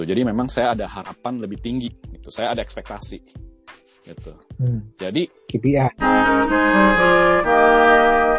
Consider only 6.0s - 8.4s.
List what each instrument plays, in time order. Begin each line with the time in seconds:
6.00 bassoon G#2, clarinet C4, oboe D#4, flute G#4
6.22 clarinet C#4, flute A#4
6.45 bassoon G#3, clarinet D#4, oboe G#4, flute C5
6.72 bassoon G3
6.94 bassoon F3, clarinet F4, flute D5
7.43 bassoon D#3, clarinet A#3, oboe G4, flute D#5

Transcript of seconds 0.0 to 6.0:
Jadi memang saya ada harapan lebih tinggi gitu. Saya ada ekspektasi gitu. Hmm, Jadi KPI.